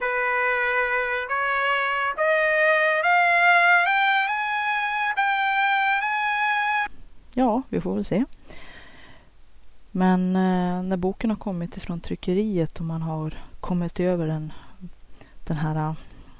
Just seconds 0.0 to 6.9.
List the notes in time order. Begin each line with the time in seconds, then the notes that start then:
0.00 B4
1.28 C#5
2.17 D#5
3.03 F5
3.86 G5
4.27 G#5
5.16 G5
6.01 G#5